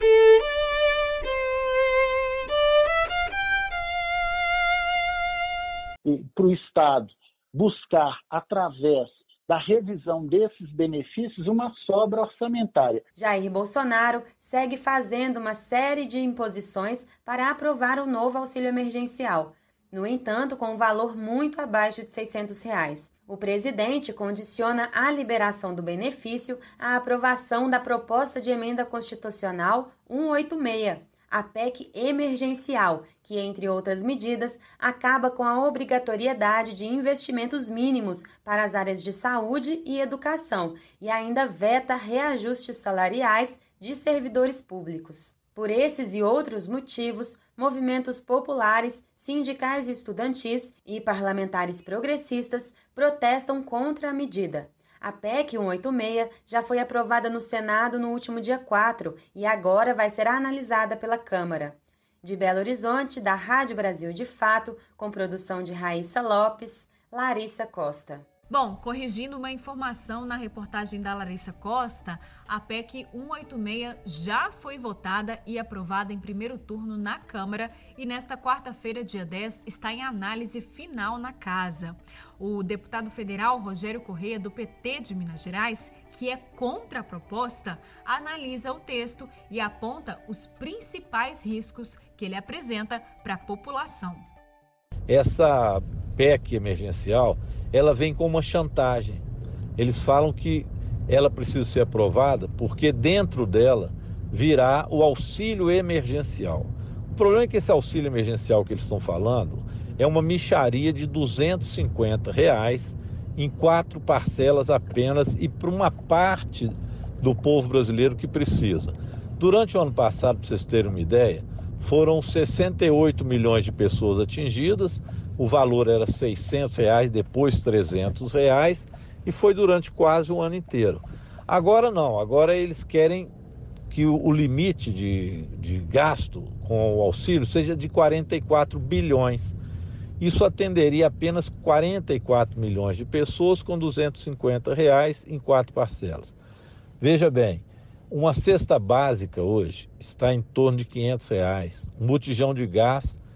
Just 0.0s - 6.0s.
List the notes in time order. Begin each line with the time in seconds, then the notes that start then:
0.01 A4
0.39 D5
1.24 C5
2.48 D5
2.86 E5
3.09 F5
3.31 G5
3.70 F5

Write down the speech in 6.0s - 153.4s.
para o Estado buscar, através da revisão desses benefícios uma sobra orçamentária. Jair Bolsonaro segue fazendo uma série de imposições para aprovar o novo auxílio emergencial. No entanto, com um valor muito abaixo de 600 reais. O presidente condiciona a liberação do benefício à aprovação da proposta de emenda constitucional 186 a PEC emergencial, que, entre outras medidas, acaba com a obrigatoriedade de investimentos mínimos para as áreas de saúde e educação e ainda veta reajustes salariais de servidores públicos. Por esses e outros motivos, movimentos populares, sindicais estudantis e parlamentares progressistas protestam contra a medida. A PEC 186 já foi aprovada no Senado no último dia 4 e agora vai ser analisada pela Câmara. De Belo Horizonte, da Rádio Brasil de Fato, com produção de Raíssa Lopes, Larissa Costa. Bom, corrigindo uma informação na reportagem da Larissa Costa, a PEC 186 já foi votada e aprovada em primeiro turno na Câmara e nesta quarta-feira, dia 10, está em análise final na Casa. O deputado federal Rogério Correia, do PT de Minas Gerais, que é contra a proposta, analisa o texto e aponta os principais riscos que ele apresenta para a população. Essa PEC emergencial ela vem com uma chantagem. Eles falam que ela precisa ser aprovada porque dentro dela virá o auxílio emergencial. O problema é que esse auxílio emergencial que eles estão falando é uma micharia de 250 reais em quatro parcelas apenas e para uma parte do povo brasileiro que precisa. Durante o ano passado, para vocês terem uma ideia, foram 68 milhões de pessoas atingidas, o valor era 600 reais, depois 300 reais, e foi durante quase o ano inteiro. Agora não, agora eles querem que o, o limite de, de gasto com o auxílio seja de 44 bilhões. Isso atenderia apenas 44 milhões de pessoas com 250 reais em quatro parcelas. Veja bem, uma cesta básica hoje está em torno de 500 reais, um botijão de gás